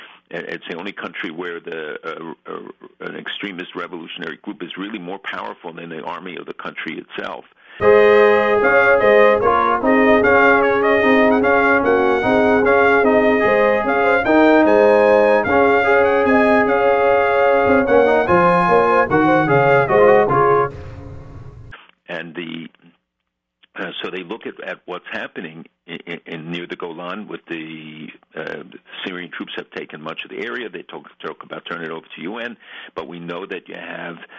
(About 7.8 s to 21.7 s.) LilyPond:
<<
  \new Staff \with { instrumentName = "trumpet" } { \time 4/4 \tempo 4 = 149 dis''2 f''4 dis''4 | cis''4 dis''4 f''4 cis''8 dis''8~ | dis''8. fis''16 f''4 fis''2 | f''4 dis''2 f''4 |
g''4 gis''2 f''4~ | f''8 fis''8 gis''4 f''2~ | f''4 fis''4 gis''2 | fis''4 f''4 dis''4 cis''4 | }
  \new Staff \with { instrumentName = "horn" } { \time 4/4 c''2 cis''4 c''4 | ais'4 gis'2.~ | gis'2 fis'4 gis'4~ | gis'2 c''4 cis''8 c''8 |
ais'4 c''2 gis'4 | cis''4 dis''4 cis''2~ | cis''2 c''4 cis''8 c''8 | ais'8 c''8 cis''4 c''4 gis'4 | }
  \new Staff \with { instrumentName = "trombone" } { \time 4/4 gis'1 | f'4 dis'4 cis'2 | dis'4 cis'2 dis'4 | cis'4 dis'4 gis'2 |
dis'2. cis'4 | gis'1~ | gis'4 cis'8 dis'8 f'2 | fis'4 gis'4 fis'16 f'16 fis'8 f'4 | }
  \new Staff \with { instrumentName = "tuba" } { \time 4/4 gis2 cis'4 gis4 | ais4 c'4 cis'2 | c'4 cis'4 ais4 c'4 | cis'4 c'4 gis4 cis'4 |
dis'4 gis2 cis'4~ | cis'4 c'4 cis'2~ | cis'8 c'8 ais4 f4 ais4 | dis4 cis4 gis4 cis4 | }
>>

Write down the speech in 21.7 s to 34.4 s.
And the uh, so they look at, at what's happening in, in, near the Golan with the uh, Syrian troops have taken much of the area. They talk, talk about turning it over to UN, but we know that you have